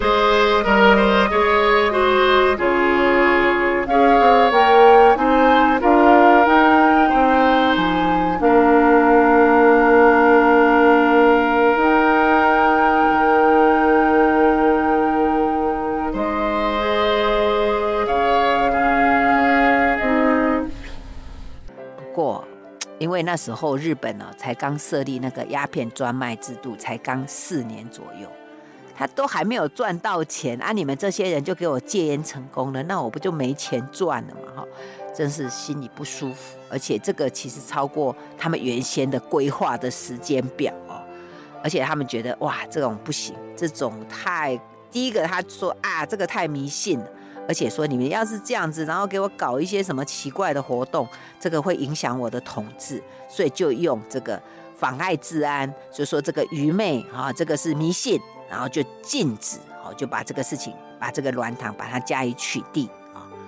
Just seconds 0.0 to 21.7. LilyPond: <<
  \new Staff \with { instrumentName = "flute" } { \time 4/4 \tempo 4 = 93 dis''1 | cis''2 f''4 g''4 | gis''4 f''4 g''2 | gis''4 f''2.~ |
f''2~ f''16 g''4.~ g''16~ | g''1~ | g''4 dis''2. | f''2. dis''4 | }
  \new Staff \with { instrumentName = "oboe" } { \time 4/4 c''4 ais'8 c''8 cis''4 c''4 | gis'2 cis''2 | c''4 ais'2 c''4~ | c''4 ais'2.~ |
ais'1~ | ais'1~ | ais'4 c''2. | cis''4 gis'2. | }
  \new Staff \with { instrumentName = "clarinet" } { \time 4/4 gis'4 ais'4 gis'4 fis'4 | f'2 gis'4 ais'4 | dis'4 f'4 dis'2~ | dis'4 d'2.~ |
d'2~ d'16 dis'4.~ dis'16~ | dis'1~ | dis'2 gis'2~ | gis'4 cis'2 dis'4 | }
  \new Staff \with { instrumentName = "bassoon" } { \time 4/4 gis4 g4 gis2 | cis2 cis'8 c'8 ais4 | c'4 d'4 dis'4 c'4 | f4 ais2.~ |
ais2~ ais16 dis'4.~ dis'16~ | dis'16 dis2.~ dis8.~ | dis4 gis2. | cis2 cis'4 c'4 | }
>>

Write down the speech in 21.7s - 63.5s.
不过，因为那时候日本呢，才刚设立那个鸦片专卖制度，才刚四年左右，他都还没有赚到钱啊！你们这些人就给我戒烟成功了，那我不就没钱赚了吗？哈，真是心里不舒服。而且这个其实超过他们原先的规划的时间表哦。而且他们觉得哇，这种不行，这种太第一个他说啊，这个太迷信了，而且说你们要是这样子，然后给我搞一些什么奇怪的活动，这个会影响我的统治，所以就用这个妨碍治安，就说这个愚昧啊，这个是迷信，然后就禁止，哦，就把这个事情，把这个鸾堂把它加以取缔啊，